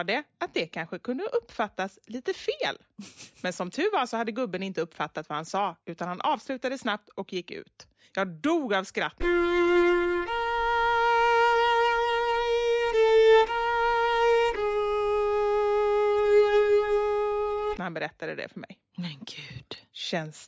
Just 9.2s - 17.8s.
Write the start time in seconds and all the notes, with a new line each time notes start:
9.21 F4
10.26 A#4
12.93 A4
13.47 A#4
14.54 G#4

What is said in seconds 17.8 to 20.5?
när han berättade det för mig. Men gud. Känns